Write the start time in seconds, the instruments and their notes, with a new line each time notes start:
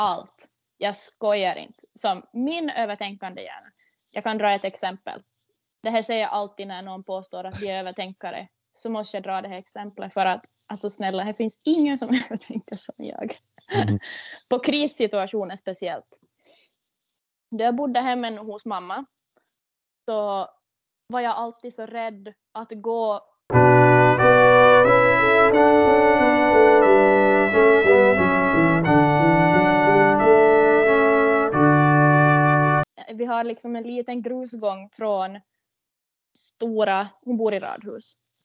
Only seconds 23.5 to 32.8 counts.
23.50 tuba B2, trombone D4, horn F#4, trumpet B4
24.17 tuba B3, trombone F#4, horn B4, trumpet D5
24.84 tuba C#4, trombone E4, trumpet E5
25.19 horn A4
25.51 tuba D4, trombone D4, trumpet F#5
25.86 tuba C#4
26.18 tuba B3, horn B4
26.52 tuba A3
26.81 tuba G3, trumpet E5
27.52 tuba A3, trombone C#4, horn A4
27.83 tuba G3, trombone B3
28.16 tuba F#3, trombone C#4
28.53 tuba E3
28.84 tuba D3, trombone D4, trumpet F#5
29.19 tuba E3
29.53 tuba F#3
29.85 tuba G3
30.18 tuba A3, trumpet E5
30.85 trombone C#4
31.52 tuba D3, trombone F#4, trumpet D5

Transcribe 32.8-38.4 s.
Vi har liksom en liten grusgång från stora, hon bor i radhus.